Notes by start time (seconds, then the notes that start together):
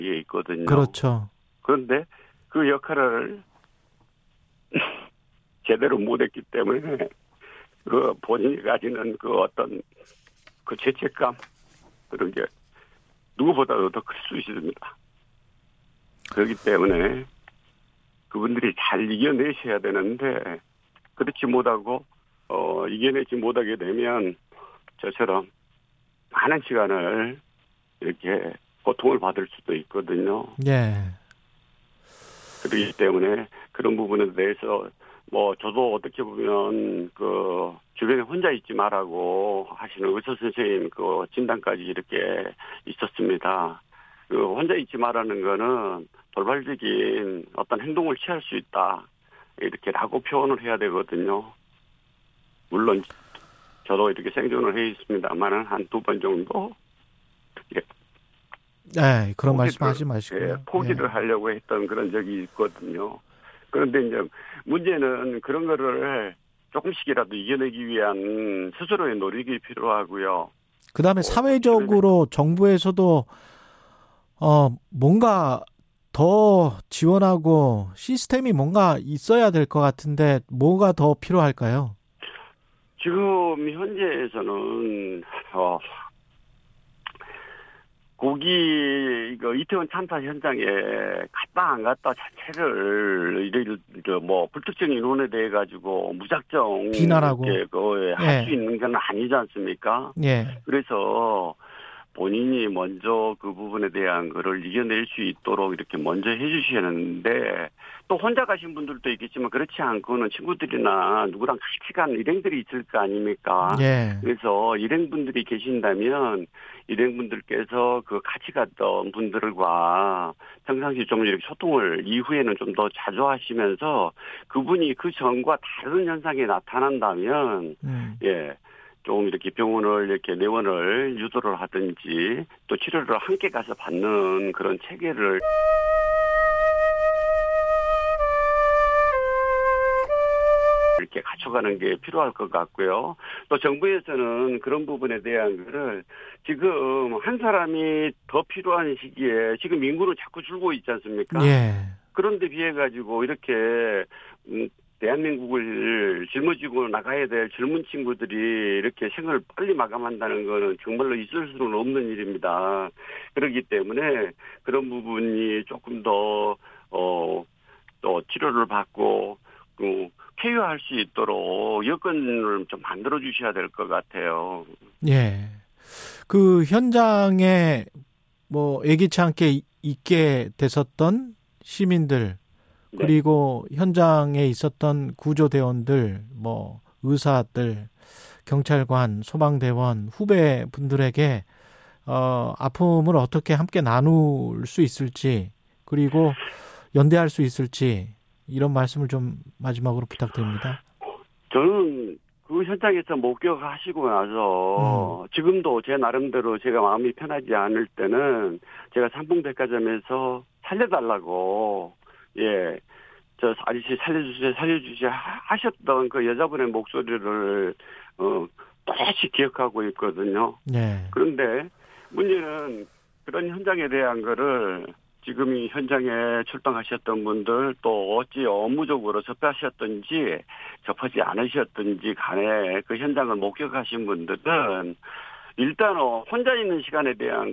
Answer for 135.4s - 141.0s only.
135.40 D#5
138.18 D5
139.12 C5
140.07 D5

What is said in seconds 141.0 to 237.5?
이렇게 갖춰가는 게 필요할 것 같고요. 또 정부에서는 그런 부분에 대한 거를 지금 한 사람이 더 필요한 시기에 지금 인구는 자꾸 줄고 있지 않습니까? 예. 그런데 비해 가지고 이렇게 음, 대한민국을 짊어지고 나가야 될 젊은 친구들이 이렇게 생을 빨리 마감한다는 거는 정말로 있을 수는 없는 일입니다. 그렇기 때문에 그런 부분이 조금 더, 어, 또 치료를 받고, 그, 쾌유할 수 있도록 여건을 좀 만들어 주셔야 될것 같아요. 예. 그 현장에 뭐 예기치 않게 있게 됐었던 시민들 네. 그리고 현장에 있었던 구조대원들, 뭐 의사들, 경찰관, 소방대원, 후배 분들에게 어 아픔을 어떻게 함께 나눌 수 있을지 그리고 연대할 수 있을지 이런 말씀을 좀 마지막으로 부탁드립니다. 저는 그 현장에서 목격하시고 나서 지금도 제 나름대로 제가 마음이 편하지 않을 때는 제가 삼풍백화점에서 살려달라고 예. 저 아저씨 살려주세요, 살려주세요 하셨던 그 여자분의 목소리를 어 또다시 기억하고 있거든요. 네. 그런데 문제는 그런 현장에 대한 거를 지금 이 현장에 출동하셨던 분들 또 어찌 업무적으로 접하셨든지 접하지 않으셨든지 간에 그 현장을 목격하신 분들은 일단은 혼자 있는 시간에 대한